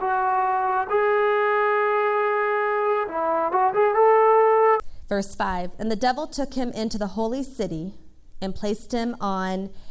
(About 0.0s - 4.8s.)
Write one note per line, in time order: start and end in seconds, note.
0.00 0.87 F#4
0.89 3.07 G#4
3.08 3.51 E4
3.51 3.73 F#4
3.73 3.94 G#4
3.94 4.80 A4